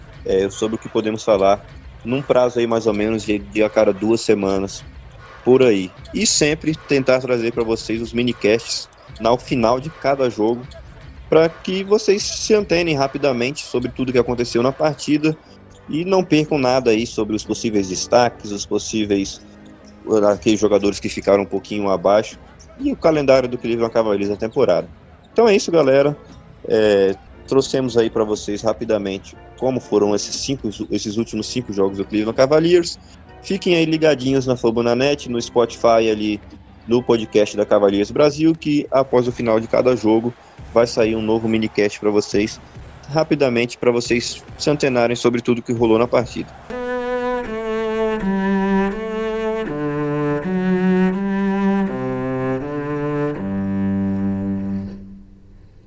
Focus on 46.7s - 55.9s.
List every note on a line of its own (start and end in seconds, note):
46.70 47.44 B3
47.46 48.20 A3
48.21 48.92 G3
48.92 49.66 A3
49.68 50.42 D3
50.43 51.13 F#3
51.13 51.87 G3
51.88 52.61 C3
52.61 53.35 D3
53.38 54.86 G2